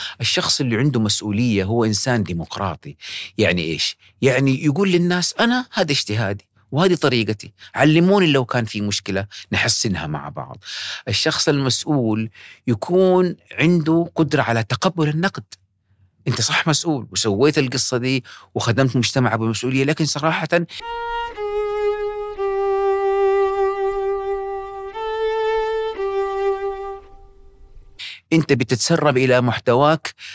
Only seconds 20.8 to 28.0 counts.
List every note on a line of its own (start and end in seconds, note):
20.80 21.31 A#4
21.35 22.36 G#4
22.36 24.92 G4
24.92 25.95 A4
25.96 26.99 G4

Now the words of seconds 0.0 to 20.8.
الشخص اللي عنده مسؤولية هو إنسان ديمقراطي. يعني إيش؟ يعني يقول للناس أنا هذا اجتهادي وهذه طريقتي. علموني لو كان في مشكلة نحسنها مع بعض. الشخص المسؤول يكون عنده قدرة على تقبل النقد. أنت صح مسؤول وسويت القصة دي وخدمت مجتمعك بمسؤوليه لكن صراحة